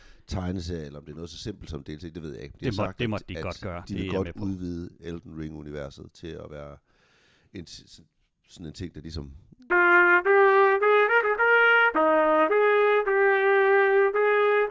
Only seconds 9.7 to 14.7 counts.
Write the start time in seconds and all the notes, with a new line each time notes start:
9.70 F4
10.25 G4
10.80 G#4
11.08 A#4
11.23 G#4
11.38 A#4
11.94 D#4
12.49 G#4
13.05 G4
14.13 G#4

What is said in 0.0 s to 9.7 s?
tegneserie, eller om det er noget så simpelt som DLC, det ved jeg ikke. De Det må- det måtte de at godt gøre. De Det vil er jeg godt udvide Elden Ring-universet til at være en, sådan en ting, der ligesom,